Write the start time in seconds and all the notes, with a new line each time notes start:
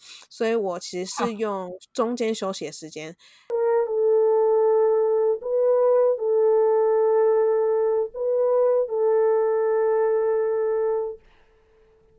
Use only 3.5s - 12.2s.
3.50 A#4
3.86 A4
5.41 B4
6.18 A4
8.14 B4
8.88 A4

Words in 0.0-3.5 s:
所以我其实哦是。用中间休息的时间，